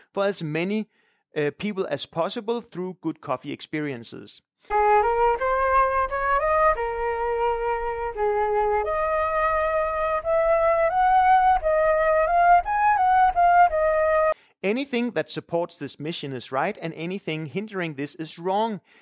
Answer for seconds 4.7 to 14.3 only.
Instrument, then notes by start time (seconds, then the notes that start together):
flute
4.70 G#4
5.02 A#4
5.39 C5
6.09 C#5
6.39 D#5
6.75 A#4
8.15 G#4
8.83 D#5
10.23 E5
10.89 F#5
11.61 D#5
12.26 F5
12.65 G#5
12.96 F#5
13.34 F5
13.69 D#5